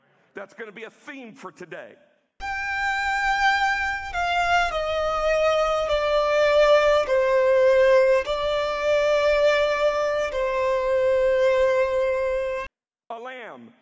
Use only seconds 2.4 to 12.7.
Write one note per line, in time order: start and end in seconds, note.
2.40 4.13 G5
4.13 4.71 F5
4.71 5.88 D#5
5.88 7.06 D5
7.07 8.24 C5
8.25 10.31 D5
10.31 12.67 C5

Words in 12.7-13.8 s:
A lamb.